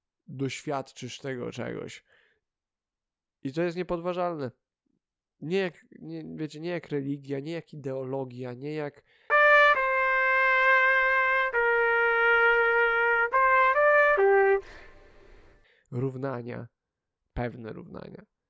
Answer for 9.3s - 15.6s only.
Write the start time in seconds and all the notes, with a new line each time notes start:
9.30 D5
9.75 C5
11.53 A#4
13.32 C5
13.74 D5
14.17 G4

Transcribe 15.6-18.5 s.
równania, pewne równania.